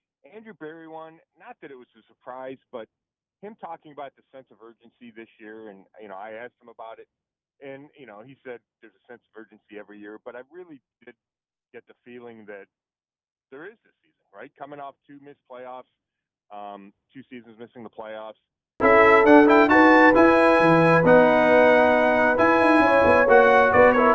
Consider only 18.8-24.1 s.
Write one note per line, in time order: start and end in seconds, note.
18.80 19.24 C#4
18.80 19.25 E4
18.80 19.70 A4
18.80 19.25 E5
19.24 19.67 D4
19.24 19.47 D4
19.24 19.48 F#5
19.47 19.68 E4
19.47 19.69 G5
19.67 20.12 D#4
19.67 20.13 F#4
19.67 22.84 B4
19.67 20.13 A5
20.14 21.03 E4
20.14 20.60 E4
20.14 21.05 G#5
20.60 21.03 E3
21.03 22.37 B3
21.03 22.37 D#4
21.03 22.38 F#5
22.37 23.27 E4
22.37 22.61 E4
22.37 23.27 G#5
22.61 22.79 D#4
22.79 23.01 C#4
22.79 23.73 C#5
23.04 23.26 B3
23.26 23.71 A#3
23.26 23.96 F#4
23.26 23.72 F#5
23.72 24.15 B3
23.72 23.94 B4
23.72 23.92 D5
23.92 24.15 E4
23.92 24.15 A#4
23.92 24.15 C#5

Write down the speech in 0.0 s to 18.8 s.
Andrew Berry one, not that it was a surprise, but him talking about the sense of urgency this year, and you know, I asked him about it, and you know, he said there's a sense of urgency every year, but I really did get the feeling that there is this season, right? Coming off two missed playoffs, um, two seasons missing the playoffs,